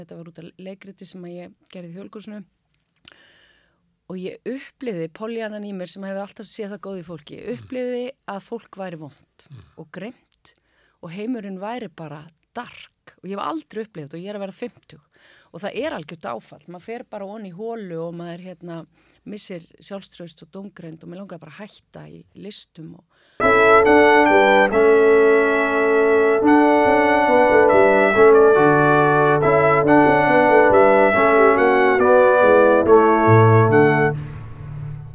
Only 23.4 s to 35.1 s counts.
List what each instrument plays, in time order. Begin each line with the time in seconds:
23.40 tuba C#4, trombone E4, horn A4, trumpet E5
23.84 trombone D4, tuba D4, trumpet F#5
24.25 tuba G3, horn B4, trumpet G5
24.70 tuba A3, trombone C#4, horn A4, trumpet E5
26.41 tuba D4, trombone D4, trumpet F#5
26.85 tuba C#4
27.27 tuba B3, horn B4
27.50 tuba A3
27.68 tuba G3, trumpet E5
28.12 tuba A3, trombone C#4, horn A4
28.33 trumpet D5
28.55 tuba D3, trombone F#4
29.41 tuba C#4, trombone E4, trumpet E5
29.82 tuba D4, trombone D4, trumpet F#5
30.06 tuba C#4
30.27 tuba B3, horn B4
30.48 tuba A3
30.70 tuba G3, trumpet E5
31.13 tuba A3, trombone C#4, horn A4
31.35 horn G4
31.53 tuba A#3, horn F#4, trumpet F#5
31.98 tuba B3, trombone B3, trumpet D5
32.41 tuba G#3, horn E4
32.84 tuba A3, trombone A3, trumpet C#5
33.26 tuba A2
33.68 tuba D3, horn A4, trumpet F#5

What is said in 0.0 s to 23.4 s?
þetta var út af leikriti sem að ég gerði í hjölkursinu og ég uppliði poljanan í mér sem hefur alltaf séð það góði fólki, uppliði að fólk væri vond og greimt og heimurinn væri bara dark. Og ég hef aldrei upplifið og ég er að vera 50 og það er algjört áfall, maður fer bara onni í hólu og maður hérna missir sjálfströst og dungreind og mér langaði bara að hætta í listum og